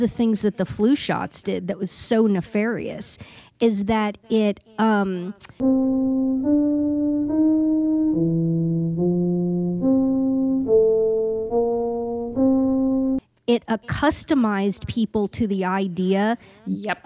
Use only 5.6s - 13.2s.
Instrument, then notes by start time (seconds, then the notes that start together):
tuba
5.60 C4
6.43 D4
7.28 D#4
8.13 E3
8.97 F3
9.81 C4
10.66 A3
11.50 A#3
12.35 C4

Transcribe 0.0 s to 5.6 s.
the things that the flu shots did that was so nefarious is that it um,